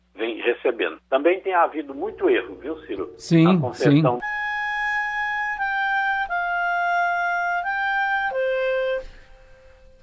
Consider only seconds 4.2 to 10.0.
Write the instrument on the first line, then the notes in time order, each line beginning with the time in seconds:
clarinet
4.20 G#5
5.58 G5
6.28 F5
7.63 G5
8.31 C5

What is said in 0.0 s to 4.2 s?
vem recebendo. Também tem havido muito erro, viu, Ciro? Sim, Na concessão sim.